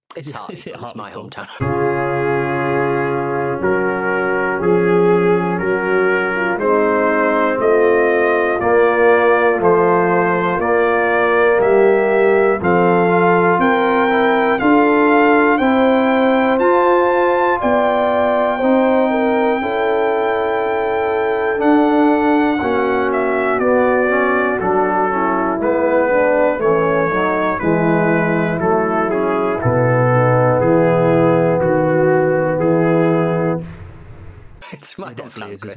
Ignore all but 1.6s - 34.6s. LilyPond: <<
  \new Staff \with { instrumentName = "trumpet" } { \time 4/4 \tempo 4 = 60 gis'2 ais'4 gis'4 | ais'4 c''4 dis''4 d''4 | c''4 d''4 e''4 f''4 | g''4 f''4 g''4 a''4 |
g''1 | fis''4. e''8 d''4 a'4 | b'4 cis''4 b'4 a'8 gis'8 | a'4 gis'4 fis'4 gis'4 | }
  \new Staff \with { instrumentName = "horn" } { \time 4/4 f'2 fis'4 gis'4 | fis'8. f'16 dis'4 f'2~ | f'2 g'4 a'4 | ais'4 a'4 c''2 |
d''4 c''8 ais'8 a'2~ | a'4 fis'2~ fis'8 e'8~ | e'8 d'8 cis'8 dis'8 e'2~ | e'8 dis'8 e'4 fis'4 e'4 | }
  \new Staff \with { instrumentName = "trombone" } { \time 4/4 cis'1~ | cis'4 c'2 ais4 | f4 ais2 c'8 f'8~ | f'8 e'8 f'4 e'4 f'4~ |
f'4 dis'4 e'2 | d'4 cis'4 b8 cis'8 d'8 cis'8 | b4 e8 fis8 gis4 a8 cis'8 | b1 | }
  \new Staff \with { instrumentName = "tuba" } { \time 4/4 cis2 fis4 f4 | fis4 gis4 a4 ais4 | a4 ais4 g4 f4 | c'4 d'4 c'4 f'4 |
b4 c'4 cis'2 | d'4 ais4 b4 fis4 | gis4 a4 e4 fis4 | b,4 e4 dis4 e4 | }
>>